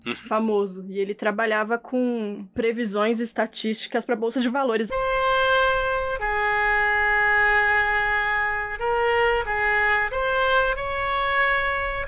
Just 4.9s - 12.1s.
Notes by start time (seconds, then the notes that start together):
4.90 C5
6.19 G#4
8.79 A#4
9.45 G#4
10.11 C5
10.76 C#5